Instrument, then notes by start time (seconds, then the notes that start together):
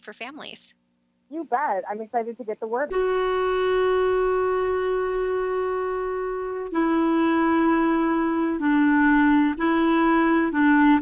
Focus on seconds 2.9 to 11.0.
clarinet
2.90 F#4
6.72 E4
8.59 D4
9.57 E4
10.51 D4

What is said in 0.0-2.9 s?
for families. You bet. I'm excited to get the word